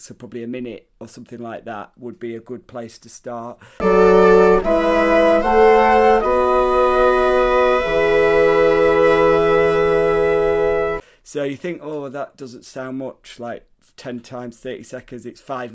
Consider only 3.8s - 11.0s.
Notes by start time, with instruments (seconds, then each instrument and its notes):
3.80 bassoon F#3, horn F#4, viola A4, flute D5
4.62 bassoon G#3, horn E4, viola B4, flute E5
5.41 bassoon A3, horn A4, viola C5, flute F#5
6.20 bassoon B3, horn F#4, viola B4, flute D#5
7.79 bassoon E3, horn G#4, flute E5